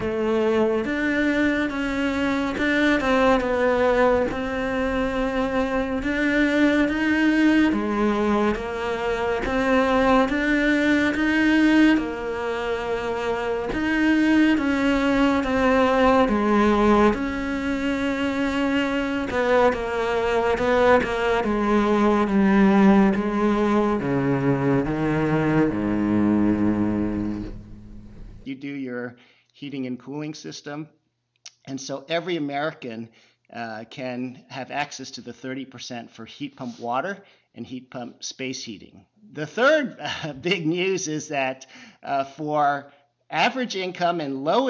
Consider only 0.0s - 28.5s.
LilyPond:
\new Staff \with { instrumentName = "cello" } { \time 4/4 \tempo 4 = 70 a4 d'4 cis'4 d'8 c'8 | b4 c'2 d'4 | dis'4 gis4 ais4 c'4 | d'4 dis'4 ais2 |
dis'4 cis'4 c'4 gis4 | cis'2~ cis'8 b8 ais4 | b8 ais8 gis4 g4 gis4 | cis4 dis4 gis,2 | }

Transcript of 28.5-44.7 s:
you do your heating and cooling system. And so every American uh, can have access to the 30% for heat pump water and heat pump space heating. The third uh, big news is that uh, for average income and low